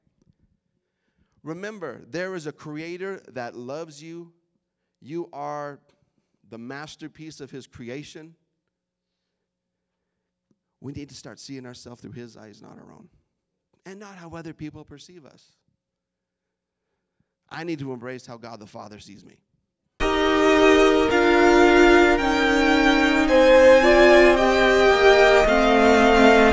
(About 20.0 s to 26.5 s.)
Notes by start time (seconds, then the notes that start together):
20.00 D#4 G4 A#4 D#5
21.10 D4 F4 F5
22.17 C#4 D#4 G5
23.27 C4 C5 G#5
23.82 F4 D5
24.36 G4 D#5 G5
24.90 A#3
25.45 A3 C4 F5